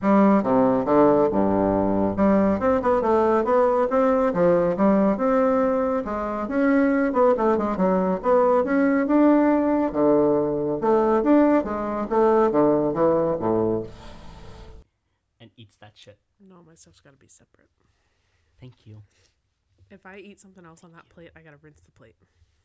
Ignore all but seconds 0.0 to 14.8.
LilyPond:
\new Staff \with { instrumentName = "bassoon" } { \time 4/4 \tempo 4 = 139 g4 c4 d4 g,4~ | g,4 g4 c'8 b8 a4 | b4 c'4 f4 g4 | c'2 gis4 cis'4~ |
cis'8 b8 a8 gis8 fis4 b4 | cis'4 d'2 d4~ | d4 a4 d'4 gis4 | a4 d4 e4 a,4 | }